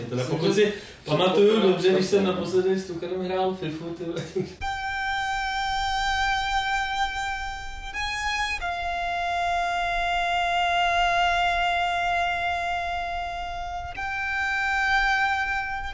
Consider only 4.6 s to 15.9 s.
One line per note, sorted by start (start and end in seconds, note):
4.61 7.93 G5
7.93 8.59 G#5
8.61 13.94 F5
13.95 15.93 G5